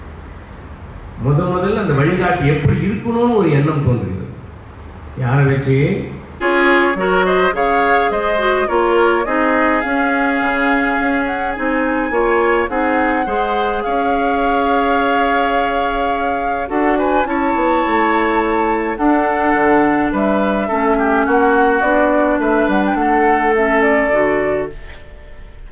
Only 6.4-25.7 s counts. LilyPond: <<
  \new Staff \with { instrumentName = "flute" } { \time 4/4 \tempo 4 = 105 cis''4. dis''8 f''4 dis''4 | cis''4 dis''4 f''2~ | f''8 fis''8 gis''2 fis''4~ | fis''4 f''2.~ |
f''2 fis''8 gis''8 a''4~ | a''2 fis''2 | e''2 fis''4 d''4 | e''8 fis''16 g''16 fis''4 e''8 d''4. | }
  \new Staff \with { instrumentName = "oboe" } { \time 4/4 gis'4 ais'8 c''8 cis''4 c''4 | ais'4 gis'2.~ | gis'2 cis''4 gis'4 | c''4 cis''2.~ |
cis''2 a'8 b'8 cis''4~ | cis''2 a'2 | b'4 a'8 g'8 fis'2 | b'4 a'2. | }
  \new Staff \with { instrumentName = "clarinet" } { \time 4/4 f'4 fis'4 gis'4. fis'8 | f'4 dis'4 cis'2~ | cis'4 dis'4 f'4 dis'4 | gis'1~ |
gis'2 fis'4 e'4~ | e'2 d'2~ | d'4 cis'2 d'4~ | d'2 cis'4 fis'4 | }
  \new Staff \with { instrumentName = "bassoon" } { \time 4/4 cis'4 fis4 cis4 gis4 | ais4 c'4 cis'4 cis4 | cis'4 c'4 ais4 c'4 | gis4 cis'2.~ |
cis'2 d'4 cis'8 b8 | a2 d'4 d4 | g4 a4 ais4 b4 | a8 g8 a2 d4 | }
>>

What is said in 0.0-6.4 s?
முத முதல்ல அந்த வழிகாட்டி எப்படி இருக்கணும்னு ஒரு எண்ணம் தோன்றுகிறது. யாரை வச்சு?